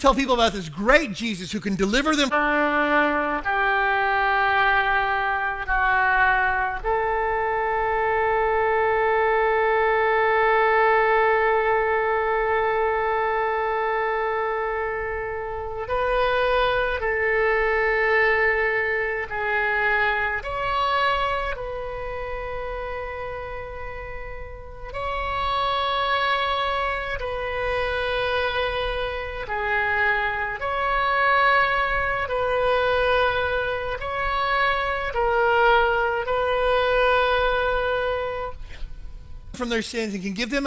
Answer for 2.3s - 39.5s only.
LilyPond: \new Staff \with { instrumentName = "oboe" } { \time 4/4 \tempo 4 = 53 d'4 g'2 fis'4 | a'1~ | a'1 | b'4 a'2 gis'4 |
cis''4 b'2. | cis''2 b'2 | gis'4 cis''4. b'4. | cis''4 ais'4 b'2 | }